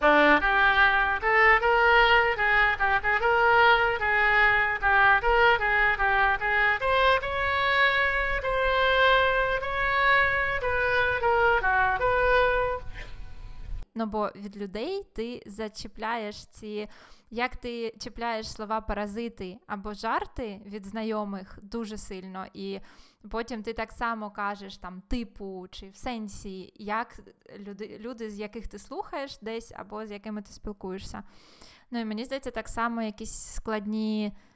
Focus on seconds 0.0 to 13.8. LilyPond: \new Staff \with { instrumentName = "oboe" } { \time 4/4 \tempo 4 = 150 d'4 g'2 a'4 | ais'2 gis'4 g'8 gis'8 | ais'2 gis'2 | g'4 ais'4 gis'4 g'4 |
gis'4 c''4 cis''2~ | cis''4 c''2. | cis''2~ cis''8 b'4. | ais'4 fis'4 b'2 | }